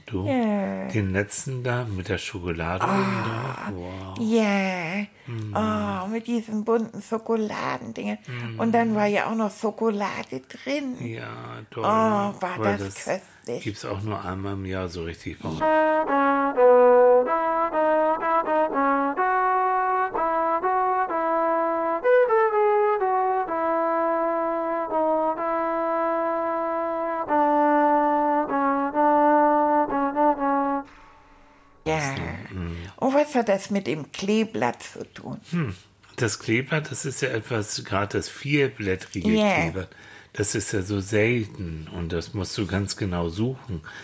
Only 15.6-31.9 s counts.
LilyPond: \new Staff \with { instrumentName = "trombone" } { \time 4/4 \tempo 4 = 126 dis'4 cis'4 b4. e'8~ | e'8 dis'4 e'8 dis'8 cis'4 fis'8~ | fis'4. e'4 fis'4 e'8~ | e'4. b'8 a'8 gis'4 fis'8~ |
fis'8 e'2. dis'8~ | dis'8 e'2.~ e'8~ | e'8 d'2~ d'8 cis'4 | d'2 cis'8 d'8 cis'4 | }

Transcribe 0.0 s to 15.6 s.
Du? Ja. Den letzten da mit der Schokolade drauf. Wow. Ja, Mm. oh, mit diesen bunten Schokoladendingen. Und dann war ja auch noch Schokolade drin. Ja, toll. Oh, war Aber das köstlich. Gibt's auch nur einmal im Jahr so richtig bei uns.